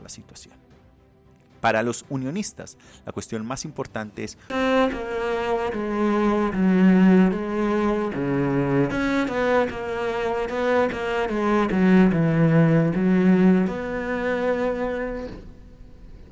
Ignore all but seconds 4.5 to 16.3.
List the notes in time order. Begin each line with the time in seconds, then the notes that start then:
4.50 C4
4.92 A#3
5.72 G#3
6.53 F#3
7.31 G#3
8.14 C#3
8.90 C#4
9.27 B3
9.69 A#3
10.49 B3
10.92 A#3
11.29 G#3
11.71 F#3
12.12 E3
12.95 F#3
13.67 B3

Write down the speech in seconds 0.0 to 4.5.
la situación. Para los unionistas, la cuestión más importante es